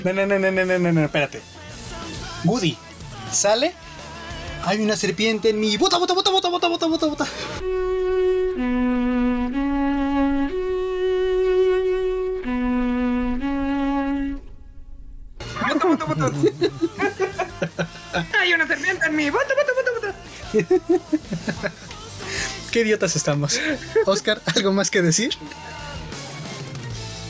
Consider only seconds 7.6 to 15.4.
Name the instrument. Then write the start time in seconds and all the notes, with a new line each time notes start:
viola
7.60 F#4
8.56 B3
9.53 C#4
10.49 F#4
12.43 B3
13.40 C#4